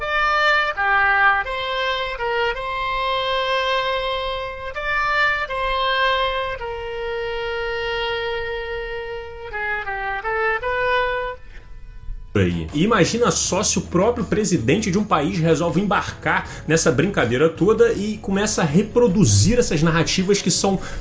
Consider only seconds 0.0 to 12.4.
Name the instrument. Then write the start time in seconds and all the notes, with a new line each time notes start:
oboe
0.00 D5
0.76 G4
1.44 C5
2.18 A#4
2.54 C5
4.74 D5
5.48 C5
6.59 A#4
9.51 G#4
9.85 G4
10.23 A4
10.62 B4